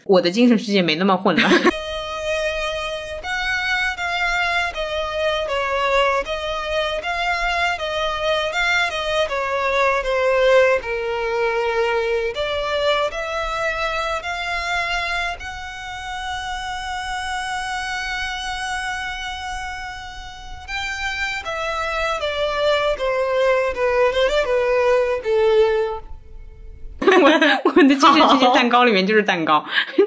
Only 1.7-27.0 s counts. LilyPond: \new Staff \with { instrumentName = "violin" } { \time 4/4 \tempo 4 = 79 dis''2 fis''4 f''4 | dis''4 cis''4 dis''4 f''4 | dis''4 f''8 dis''8 cis''4 c''4 | ais'2 d''4 e''4~ |
e''8 f''4. fis''2~ | fis''1~ | fis''4 g''4 e''4 d''4 | c''4 b'8 c''16 d''16 b'4 a'4 | }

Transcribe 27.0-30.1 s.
我我的精神世界蛋糕里面就是蛋糕，